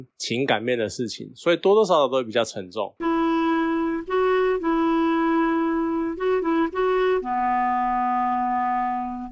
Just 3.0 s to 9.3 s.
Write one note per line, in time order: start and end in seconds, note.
3.00 4.03 E4
4.07 4.59 F#4
4.59 6.17 E4
6.17 6.41 F#4
6.41 6.67 E4
6.72 7.21 F#4
7.21 9.31 B3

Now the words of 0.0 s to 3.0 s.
情感面的事情，所以多多少少都会比较沉重。